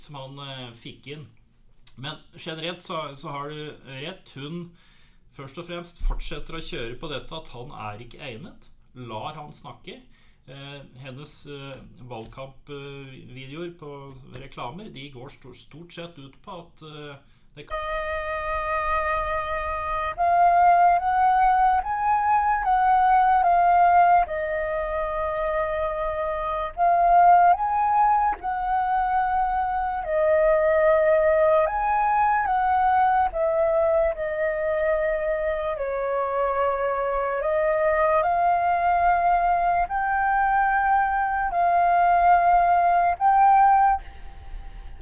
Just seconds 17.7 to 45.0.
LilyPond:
\new Staff \with { instrumentName = "flute" } { \time 4/4 \tempo 4 = 73 dis''2. f''4 | fis''4 gis''4 fis''4 f''4 | dis''2. f''4 | gis''4 fis''2 dis''4~ |
dis''4 gis''4 fis''4 e''4 | dis''2 cis''2 | dis''4 f''2 g''4~ | g''4 f''2 g''4 | }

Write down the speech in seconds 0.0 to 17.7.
som han fikk inn. Men generelt så, så, har du rett. Hun først og fremst fortsetter å kjøre på dette at han er ikke egnet. Lar han snakke. Eh, hennes eh, valgkampvideoer på reklamer De går stort, sett ut på at eh, det er